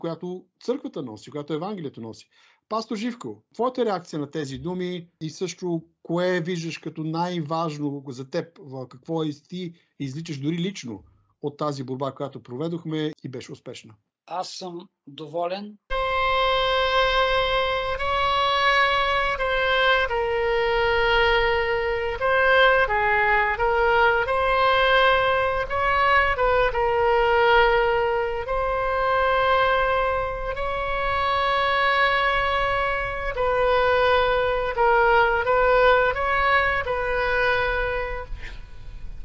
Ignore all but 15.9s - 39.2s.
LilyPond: \new Staff \with { instrumentName = "oboe" } { \time 4/4 \tempo 4 = 86 c''2. cis''4~ | cis''4 c''4 ais'2~ | ais'4 c''4 gis'4 ais'4 | c''2 cis''4 b'8 ais'8~ |
ais'2 c''2~ | c''4 cis''2.~ | cis''4 b'2 ais'4 | b'4 cis''4 b'2 | }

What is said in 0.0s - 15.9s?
която църквата носи, която Евангелието носи. Пастор Живко, твоята реакция на тези думи и също кое виждаш като най-важно за теб, какво е ти изличаш дори лично от тази борба, която проведохме и беше успешна? Аз съм доволен,